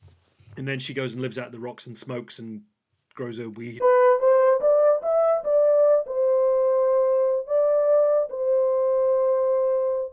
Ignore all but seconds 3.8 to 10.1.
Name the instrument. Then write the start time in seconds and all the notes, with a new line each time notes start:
horn
3.80 B4
4.19 C5
4.61 D5
5.02 E5
5.44 D5
6.06 C5
7.47 D5
8.29 C5